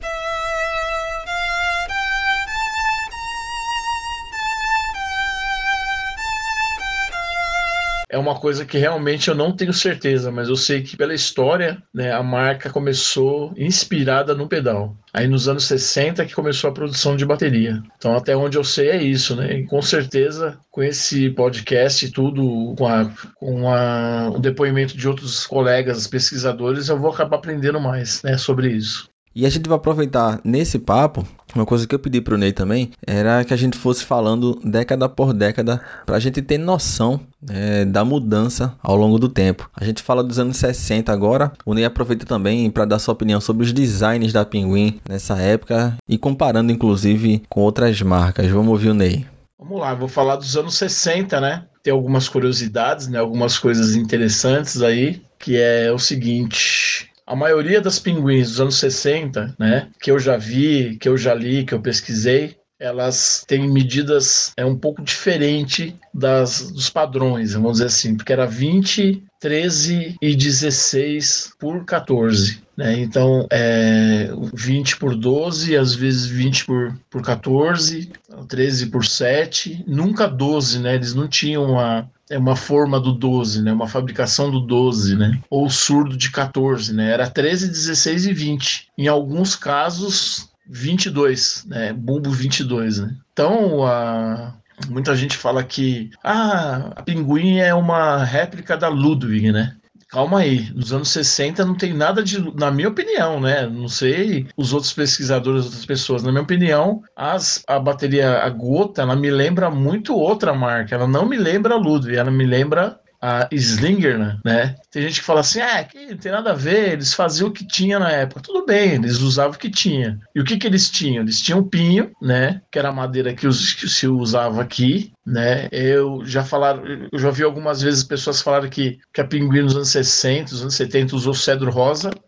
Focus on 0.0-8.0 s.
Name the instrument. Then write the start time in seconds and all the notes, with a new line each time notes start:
violin
0.02 E5
1.26 F5
1.88 G5
2.46 A5
3.11 A#5
4.32 A5
4.94 G5
6.16 A5
6.79 G5
7.11 F5